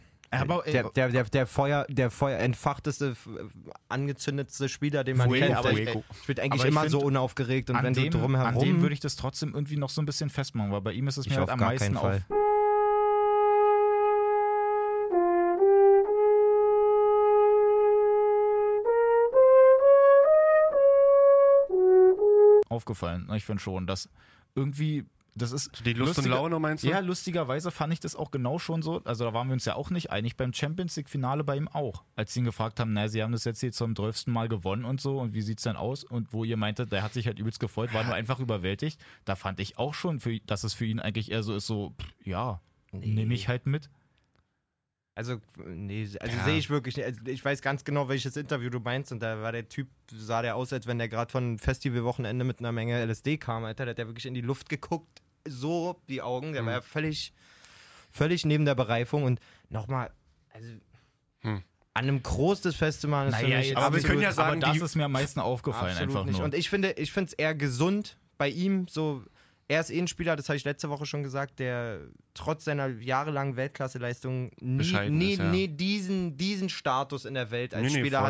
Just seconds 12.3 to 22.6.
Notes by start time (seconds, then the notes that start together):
12.30 G#4
15.11 F4
15.58 G4
16.05 G#4
18.84 A#4
19.32 C5
19.79 C#5
20.24 D#5
20.72 C#5
21.69 F#4
22.17 G#4